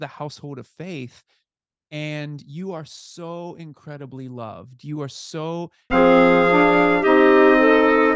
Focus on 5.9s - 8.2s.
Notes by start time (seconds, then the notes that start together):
5.90 F3 C4 G#4 F5
6.50 D4
7.00 C4 D#4 G4 D#5
7.58 A4